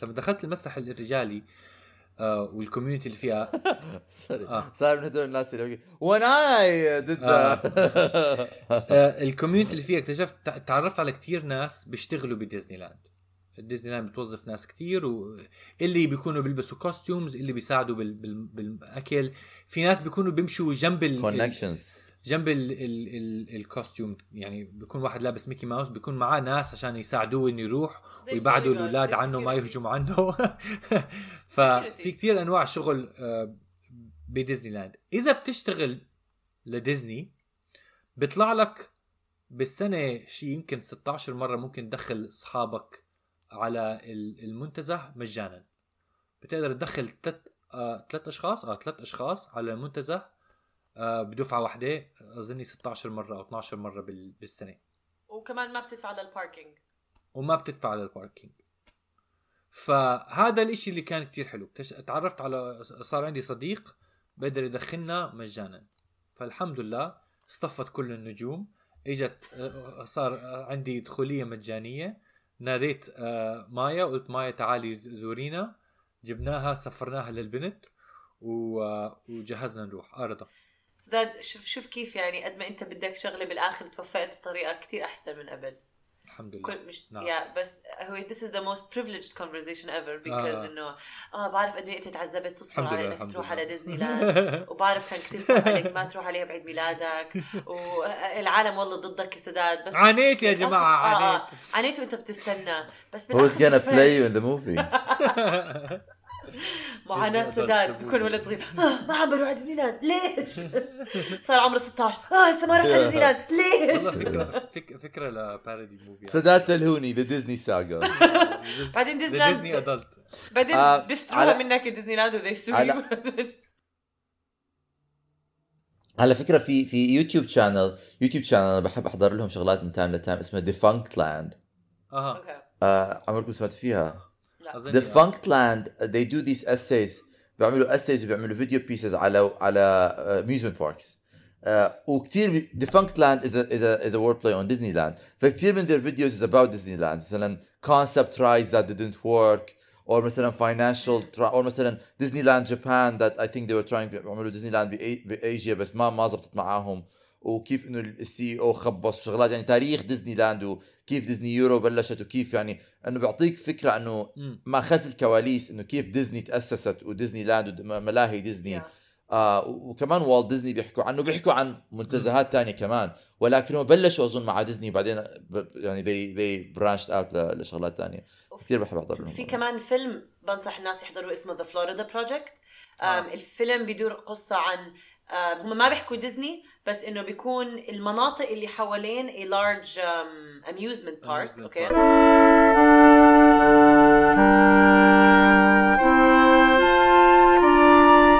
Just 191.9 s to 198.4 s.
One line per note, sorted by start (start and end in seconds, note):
191.90 192.74 C#4
191.90 192.71 E4
191.90 194.36 A4
191.90 192.73 E5
192.73 195.97 D4
192.73 193.55 D4
192.73 194.35 F#5
193.56 194.35 D3
194.35 195.97 G3
194.35 195.97 A#4
194.35 196.79 G5
195.97 196.81 C4
195.97 196.76 E4
195.97 197.59 C5
196.76 198.38 F4
196.76 197.61 F4
196.76 197.59 A5
197.59 198.39 D4
197.59 198.39 D5
197.59 198.39 A#5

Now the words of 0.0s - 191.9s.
لما دخلت المسرح الارتجالي آه وال community اللي فيها sorry آه. صار من هدول الناس اللي وين اي ضد ال community اللي فيها اكتشفت تع- تعرفت على كتير ناس بيشتغلوا بديزني لاند. ديزني لاند بتوظف ناس كتير واللي بيكونوا بيلبسوا costumes اللي بيساعدوا بال... بال... بالأكل. في ناس بيكونوا بيمشوا جنب ال... connections جنب ال ال ال ال costume يعني بيكون واحد لابس ميكي ماوس بيكون معاه ناس عشان يساعدوه إنه يروح ويبعدوا الأولاد عنه ما. يهجموا عنه. ففي كثير أنواع شغل آه، بديزني لاند إذا بتشتغل لديزني بيطلع لك بالسنة شيء يمكن 16 مرة ممكن تدخل أصحابك على ال- المنتزه مجانا. بتقدر تدخل ثلاث آه ثلاث أشخاص؟ آه ثلاث أشخاص على المنتزه آه بدفعة واحدة أظني 16 مرة أو 12 مرة بال- بالسنة. وكمان ما بتدفع للباركينج وما بتدفع للباركينج فهذا الإشي اللي كان كتير حلو. تعرفت على صار عندي صديق بقدر يدخلنا مجانا. فالحمد لله اصطفت كل النجوم. اجت آه، صار عندي دخولية مجانية. ناديت آه، مايا قلت مايا تعالي زورينا. جبناها سفرناها للبنت آه، وجهزنا نروح. ارضا سداد شوف شوف كيف يعني قد ما أنت بدك شغلة بالآخر توفقت بطريقة كتير أحسن من قبل. الحمد لله كل مش نعم. يا بس هو this is the most privileged conversation ever because آه. إنه آه بعرف قد إيه أنت تعذبت تصبر على إنك تروح. على ديزني لاند وبعرف كان كثير صعب عليك ما تروح عليها بعيد ميلادك والعالم والله ضدك يا سداد بس عانيت يا جماعة، آه، آه. عانيت. عانيت وأنت بتستنى بس Who's gonna play you in the movie معاناة Disney سداد بكون. ولد صغير. آه ما عم بروح على ديزني لاند ليش؟ صار عمره 16 آه لسه ما رحت على ديزني لاند والله ليش؟ فكره فك فكرة لبارودي موفي سداد تلهوني ذا ديزني ساجا بعدين ديزني ديزني ادلت بعدين آه، بيشتروها منك ديزني لاند وذي سو على- على فكرة في في YouTube channel YouTube channel أنا بحب أحضر لهم شغلات من time ل time اسمها Defunctland أها. okay. آه عمركم سمعتوا فيها؟ اظن defunct land they do these essays بيعملوا essays وبيعملوا فيديو pieces على على uh, amusement parks uh, وكثير defunct land is a is a is a wordplay on Disneyland فكثير من their videos is about Disneyland مثلا concept tries that didn't work or مثلا financial try or مثلا Disneyland Japan that I think they were trying يعملوا Disneyland بأي- بأيجيا بس ما ما زبطت معاهم وكيف إنه ال CEO خبص وشغلات يعني تاريخ ديزني لاند وكيف ديزني يورو بلشت وكيف يعني إنه بيعطيك فكرة إنه. ما خلف الكواليس إنه كيف ديزني تأسست وديزني لاند وملاهي ديزني. Yeah. آه وكمان والت ديزني بيحكوا عنه بيحكوا عن منتزهات تانية كمان. ولكن هم بلشوا أظن مع ديزني بعدين ب- يعني they they branched out ل- لشغلات تانية. كثير بحب أحضر لهم في كمان فيلم بنصح الناس يحضروا اسمه The Florida Project. الفيلم بيدور قصة عن هم ما بيحكوا ديزني بس إنه بيكون المناطق اللي حوالين a large um, amusement park Amusement okay؟